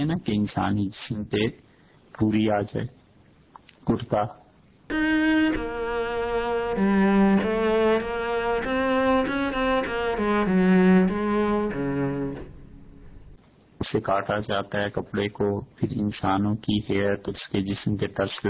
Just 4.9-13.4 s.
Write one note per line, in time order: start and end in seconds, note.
4.90 5.52 D#4
5.55 6.76 A#3
6.76 7.38 G3
7.43 8.00 A3
8.00 8.62 A#3
8.64 9.26 C4
9.27 9.53 C#4
9.53 9.84 C4
9.86 10.17 A#3
10.17 10.46 G#3
10.46 11.08 F#3
11.09 11.71 G#3
11.73 12.35 C#3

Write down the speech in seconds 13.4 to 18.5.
اسے کاٹا جاتا ہے، کپڑے کو، پھر انسانوں کی ہیئر تو اس کے جسم کے طرز پہ